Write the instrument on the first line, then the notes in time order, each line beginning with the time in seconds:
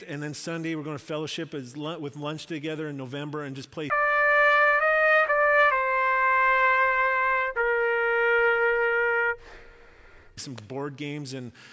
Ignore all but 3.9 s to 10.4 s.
trumpet
3.90 D5
4.80 D#5
5.28 D5
5.71 C5
7.55 A#4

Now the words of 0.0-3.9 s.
And then Sunday, we're going to fellowship with lunch together in November and just play